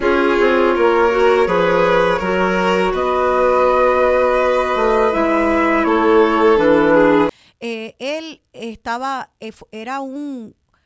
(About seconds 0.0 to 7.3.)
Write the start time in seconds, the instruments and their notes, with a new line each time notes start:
0.00 bassoon C#4, clarinet F4, violin G#4, flute C#5
0.40 bassoon C4
0.75 bassoon A#3, violin A#4
1.10 clarinet F#4
1.46 bassoon F3, clarinet G#4, violin B4
2.18 bassoon F#3, clarinet F#4, violin A#4
2.93 bassoon B3, violin B4, flute D#5
4.75 bassoon A3
5.12 bassoon G#3, clarinet E4, flute E5
5.84 bassoon A3, violin A4, flute C#5
6.56 bassoon E3, clarinet D4, flute B4
6.94 violin G#4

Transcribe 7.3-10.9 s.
eh, él estaba, eh, era un